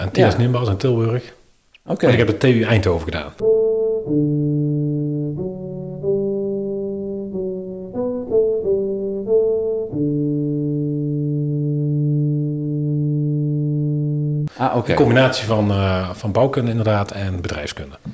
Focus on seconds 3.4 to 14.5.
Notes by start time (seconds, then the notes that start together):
3.40 A3
4.06 D3
5.37 F#3
6.01 G3
7.32 F#3
7.94 B3
8.29 A3
8.63 G3
9.25 A3
9.92 D3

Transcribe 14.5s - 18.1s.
Ah, oké. Een combinatie van, eh, van bouwkunde inderdaad en bedrijfskunde.